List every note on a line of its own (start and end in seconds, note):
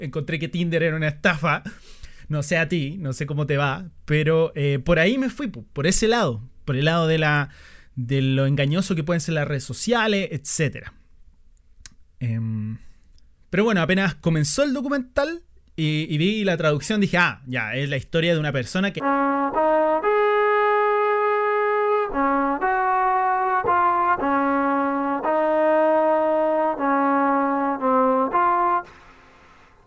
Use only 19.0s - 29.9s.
19.00 19.52 C#4
19.55 20.03 D#4
20.03 22.09 G#4
22.12 22.61 C#4
22.61 23.64 F#4
23.66 24.18 F4
24.19 25.23 C#4
25.24 26.77 D#4
26.77 27.79 C#4
27.79 28.31 C4
28.32 28.83 F4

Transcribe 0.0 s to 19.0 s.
Encontré que Tinder era una estafa. No sé a ti, no sé cómo te va, pero eh, por ahí me fui, por ese lado, por el lado de, la, de lo engañoso que pueden ser las redes sociales, etc. Em, pero bueno, apenas comenzó el documental y, y, vi la traducción, dije, ah, ya, es la historia de una persona que